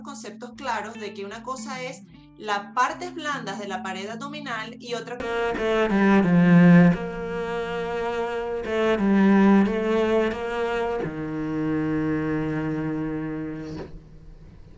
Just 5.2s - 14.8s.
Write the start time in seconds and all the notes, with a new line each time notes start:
5.20 A#3
5.57 A3
5.90 G3
6.23 F3
6.93 A#3
8.65 A3
8.98 G3
9.66 A3
10.31 A#3
11.04 D#3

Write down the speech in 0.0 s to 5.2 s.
conceptos claros de que una cosa es las partes blandas de la pared abdominal y otra